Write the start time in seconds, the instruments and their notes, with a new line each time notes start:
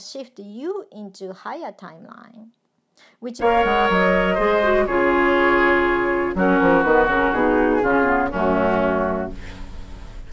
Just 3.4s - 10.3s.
3.40 bassoon A#3, clarinet A#4, oboe C#5, flute F5
3.64 bassoon G#3, flute F#5
3.89 bassoon F#3, flute D#5
4.34 bassoon G#3, clarinet G#4, oboe C5
4.62 clarinet F#4
4.85 bassoon C#3, clarinet F4, oboe G#4, flute C#5
6.35 bassoon F#3, clarinet C#4, oboe F#4, flute A#4
6.61 bassoon F3
6.82 bassoon D#3, clarinet B3, flute B4
7.07 bassoon C#3, clarinet C#4, flute A#4
7.32 bassoon B2, clarinet D#4, flute G#4
7.81 bassoon C#3, clarinet C#4, oboe F4
8.03 clarinet B3
8.29 bassoon F#2, clarinet A3, oboe C#4, flute F#4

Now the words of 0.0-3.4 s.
shift you into higher timeline, which